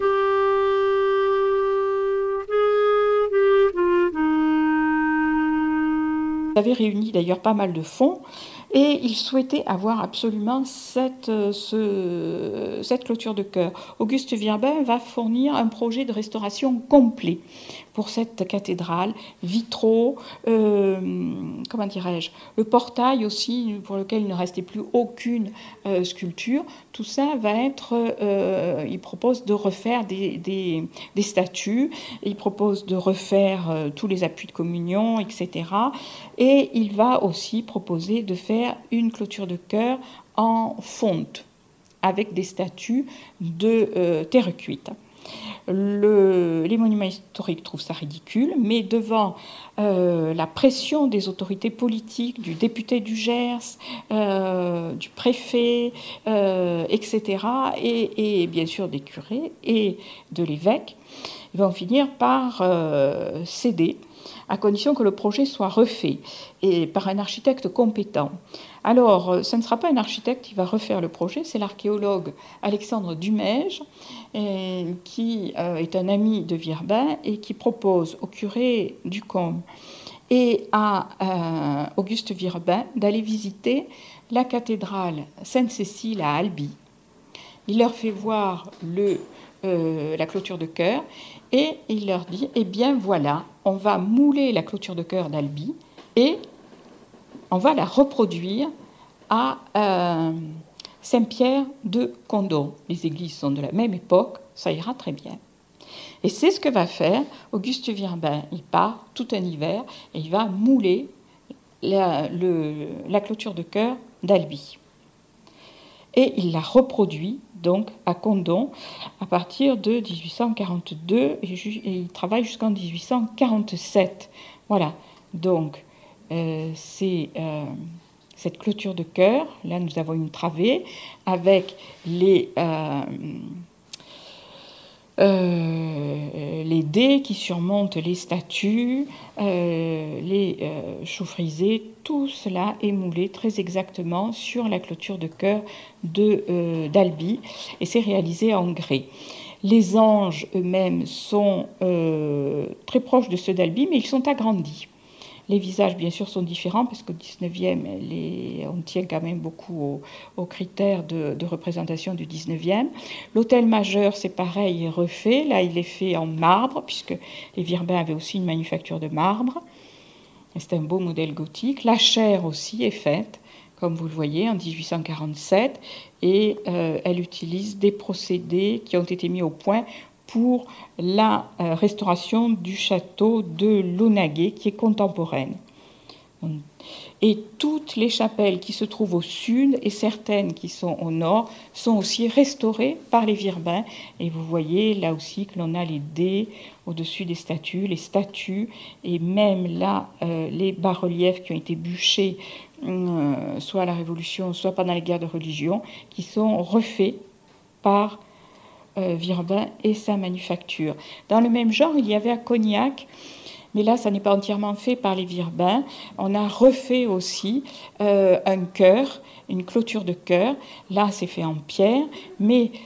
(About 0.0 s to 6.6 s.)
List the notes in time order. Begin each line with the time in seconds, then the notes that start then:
0.00 G4
2.47 G#4
3.29 G4
3.72 F4
4.11 D#4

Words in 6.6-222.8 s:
avaient réuni d'ailleurs pas mal de fonds. Et ils souhaitaient avoir absolument cette, ce, cette clôture de cœur. Auguste Virbin va fournir un projet de restauration complet pour cette cathédrale, vitraux, euh, comment dirais-je, le portail aussi pour lequel il ne restait plus aucune euh, sculpture. Tout ça va être, euh, il propose de refaire des, des, des, statues, il propose de refaire tous les appuis de communion, etc. Et il va aussi proposer de faire une clôture de chœur en fonte avec des statues de terre cuite les monuments historiques trouvent ça ridicule, mais devant euh, la pression des autorités politiques, du député du Gers, euh, du préfet, euh, etc., et, bien sûr des curés et de l'évêque, ils vont finir par céder à condition que le projet soit refait et par un architecte compétent. Alors, euh, ce ne sera pas un architecte qui va refaire le projet, c'est l'archéologue Alexandre Dumège, qui euh, est un ami de Virbin et qui propose au curé du Combe et à euh, Auguste Virbin d'aller visiter la cathédrale Sainte-Cécile à Albi. Il leur fait voir la clôture de chœur et il leur dit, eh bien voilà, on va mouler la clôture de chœur d'Albi et on va la reproduire à euh, Saint-Pierre de Condon. Les églises sont de la même époque, ça ira très bien. Et c'est ce que va faire Auguste Virbin. Il part tout un hiver et il va mouler la, clôture de chœur d'Albi. Et il la reproduit donc à Condon à partir de 1842 et, il travaille jusqu'en 1847. Voilà, donc c'est euh, cette clôture de cœur. Là, nous avons une travée avec les, euh, dés qui surmontent les statues, les choux frisés, tout cela est moulé très exactement sur la clôture de cœur d'Albi et c'est réalisé en grès. Les anges eux-mêmes sont très proches de ceux d'Albi, mais ils sont agrandis. Les visages, bien sûr, sont différents parce qu'au 19e, on tient quand même beaucoup aux, critères de, représentation du 19e. L'hôtel majeur, c'est pareil, est refait. Là, il est fait en marbre puisque les Virbins avaient aussi une manufacture de marbre. C'est un beau modèle gothique. La chaire aussi est faite comme vous le voyez, en 1847, et euh, elle utilise des procédés qui ont été mis au point pour la euh, restauration du château de Launaguet, qui est contemporaine. Et toutes les chapelles qui se trouvent au sud et certaines qui sont au nord sont aussi restaurées par les Virbins. Et vous voyez là aussi que l'on a les dés au-dessus des statues, les statues et même là euh, les bas-reliefs qui ont été bûchés euh, soit à la Révolution, soit pendant les guerres de religion, qui sont refaits par Virbin et sa manufacture. Dans le même genre, il y avait à Cognac, mais là, ça n'est pas entièrement fait par les Virbins. On a refait aussi euh, un chœur, une clôture de chœur. Là, c'est fait en pierre, mais